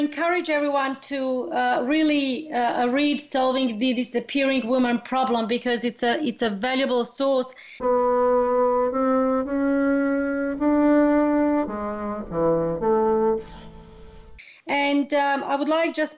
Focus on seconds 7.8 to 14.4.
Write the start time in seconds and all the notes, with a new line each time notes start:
7.80 B3
8.91 C4
9.45 C#4
10.59 D4
11.66 G#3
12.30 E3
12.80 A3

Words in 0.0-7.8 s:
encourage everyone to uh, really uh, read Solving the Disappearing Woman Problem because it's a, it's a valuable source.